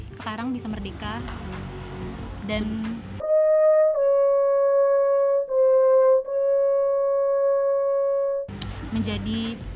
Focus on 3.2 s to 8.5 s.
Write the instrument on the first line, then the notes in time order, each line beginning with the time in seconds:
horn
3.20 D#5
3.94 C#5
5.48 C5
6.24 C#5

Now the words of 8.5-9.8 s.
menjadi